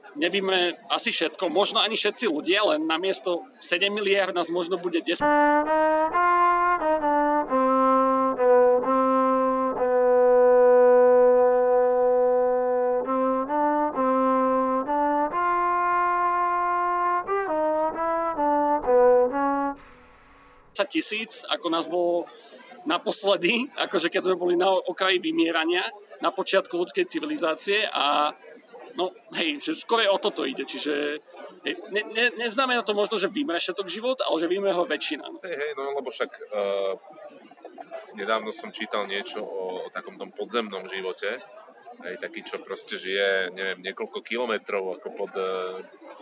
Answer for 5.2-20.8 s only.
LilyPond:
\new Staff \with { instrumentName = "trombone" } { \time 4/4 \tempo 4 = 132 d'4 dis'4 f'4. dis'8 | d'4 c'2 b4 | c'2 b2~ | b1~ |
b4~ b16 c'4 d'4 c'8.~ | c'4~ c'16 d'4 f'4.~ f'16~ | f'2~ f'8 g'8 dis'4 | e'4 d'4 b4 cis'4 | }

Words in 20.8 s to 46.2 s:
tisíc, ako nás bolo naposledy, akože keď sme boli na okraji vymierania, na počiatku ľudskej civilizácie a no hej, že skôr o toto ide, čiže hej, ne, ne, neznamená to možno, že vymre všetok život, ale že vymre ho väčšina. No. Hej, hej, no lebo však uh, nedávno som čítal niečo o, o takom tom podzemnom živote, hej, taký, čo proste žije, neviem, niekoľko kilometrov ako pod, uh,